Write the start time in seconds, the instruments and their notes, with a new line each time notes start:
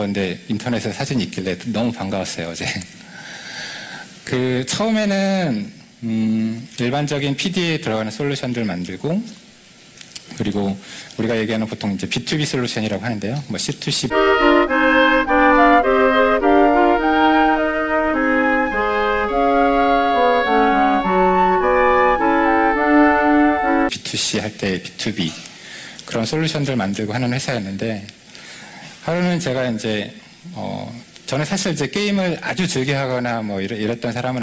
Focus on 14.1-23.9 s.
14.10 bassoon D#4, clarinet G4, oboe A#4, flute D#5
14.38 bassoon D4, clarinet F4
14.67 bassoon C4, clarinet D#4, oboe C5, flute G#5
15.25 bassoon B3, clarinet D4, oboe D5, flute G5
15.57 flute F5
15.81 bassoon C4, clarinet G4, oboe C5, flute D#5
16.13 clarinet G#4
16.40 bassoon D4, clarinet G4, oboe A#4, flute F5
16.73 clarinet F4
16.97 bassoon D#4, clarinet D#4, flute G5
17.56 flute D#5
18.12 bassoon C4, oboe G#4, flute G#5
18.70 bassoon G#3, clarinet G#4, oboe C5
19.27 bassoon C#4, oboe C#5, flute F5
20.13 bassoon B3
20.43 bassoon A3, clarinet C#4, flute F#5
20.71 bassoon G#3
21.02 bassoon F#3, clarinet F#4, flute A5
21.60 bassoon B3, oboe D5, flute G#5
22.16 bassoon C#4, clarinet E4, oboe A4
22.46 flute G5
22.74 bassoon D4, clarinet D4, flute F#5
23.61 bassoon C#4, clarinet E4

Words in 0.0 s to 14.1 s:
건데 인터넷에 사진이 있길래 너무 반가웠어요 어제. 그 처음에는 음, 일반적인 PD에 들어가는 솔루션들 만들고 그리고 우리가 얘기하는 보통 이제 B2B 솔루션이라고 하는데요. 뭐 C2C,